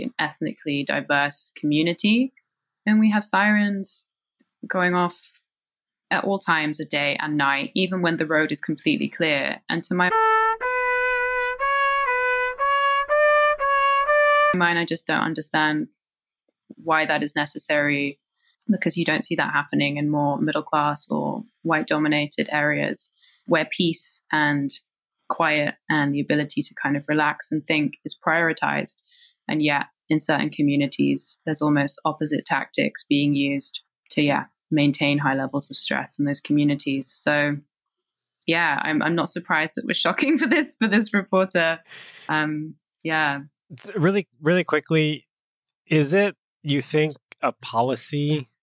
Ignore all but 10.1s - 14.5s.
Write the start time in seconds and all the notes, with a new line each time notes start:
10.10 A4
10.61 B4
11.58 C#5
12.05 B4
12.58 C#5
13.08 D5
13.58 C#5
14.06 D5